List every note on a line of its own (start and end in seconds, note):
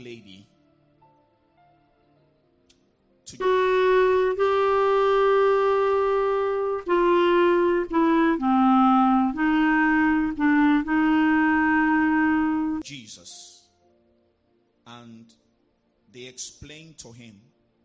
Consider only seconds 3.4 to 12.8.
3.40 4.36 F#4
4.36 6.83 G4
6.86 7.85 F4
7.90 8.37 E4
8.37 9.33 C4
9.33 10.33 D#4
10.36 10.84 D4
10.84 12.82 D#4